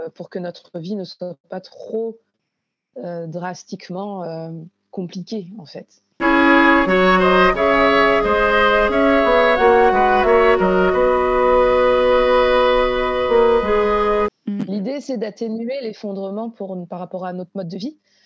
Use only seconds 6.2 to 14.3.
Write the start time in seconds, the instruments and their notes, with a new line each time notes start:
6.20 bassoon C#4, clarinet E4, oboe G#4, flute C#5
6.86 bassoon F#3, clarinet F#4, oboe C#5
7.19 oboe C5, flute D#5
7.52 bassoon C#3, clarinet G#4, oboe C#5, flute E5
8.22 bassoon G#3, oboe C5, flute D#5
8.88 bassoon C#4, oboe C#5, flute E5
9.24 bassoon B3
9.56 bassoon A#3, clarinet F#4, flute F#5
9.91 bassoon G#3, oboe B4
10.22 bassoon A#3, oboe C#5, flute E5
10.57 bassoon F#3, oboe A#4, flute D#5
10.93 bassoon B3, oboe B4
13.28 bassoon A#3
13.61 bassoon G#3, clarinet G#4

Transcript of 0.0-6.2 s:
pour que notre vie ne soit pas trop drastiquement compliquée en fait.